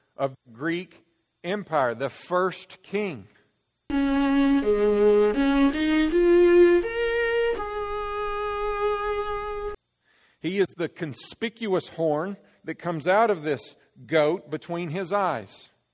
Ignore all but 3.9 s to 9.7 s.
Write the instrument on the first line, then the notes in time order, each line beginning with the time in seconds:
viola
3.90 C#4
4.63 G#3
5.34 C#4
5.73 D#4
6.11 F4
6.83 A#4
7.57 G#4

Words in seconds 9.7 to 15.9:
He is the conspicuous horn that comes out of this goat between his eyes.